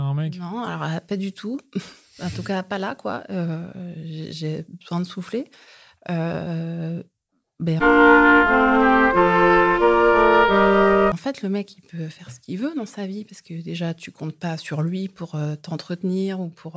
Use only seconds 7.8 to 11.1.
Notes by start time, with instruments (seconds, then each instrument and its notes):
7.80 bassoon A#3, clarinet D4, oboe F4, flute A#4
8.44 bassoon A3, clarinet C4, flute C5
8.80 oboe G4
9.12 bassoon F3, clarinet F4, oboe A4
9.79 bassoon A#3, oboe A#4, flute D5
10.12 bassoon A3
10.47 bassoon G3, clarinet G4, flute D#5